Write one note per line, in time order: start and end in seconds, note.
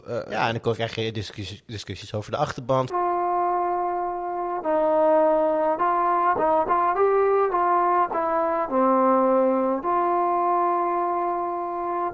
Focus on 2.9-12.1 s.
2.90 4.63 F4
4.63 5.78 D#4
5.78 6.36 F4
6.37 6.66 D#4
6.68 6.95 F4
6.95 7.51 G4
7.51 8.08 F4
8.13 8.69 E4
8.69 9.83 C4
9.83 12.13 F4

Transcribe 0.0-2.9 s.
eh, Ja, en dan krijg je discussies, discussies over de achterband.